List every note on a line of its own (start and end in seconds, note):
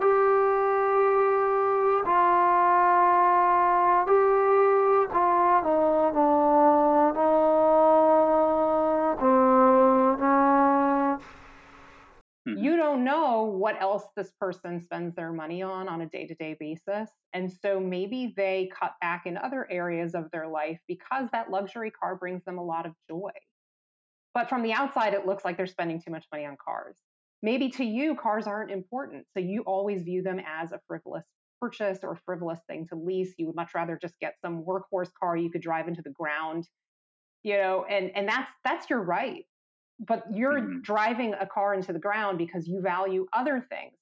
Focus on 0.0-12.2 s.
0.00 2.03 G4
2.05 4.06 F4
4.06 5.08 G4
5.13 5.63 F4
5.63 6.13 D#4
6.13 7.14 D4
7.14 9.17 D#4
9.20 10.17 C4
10.17 11.19 C#4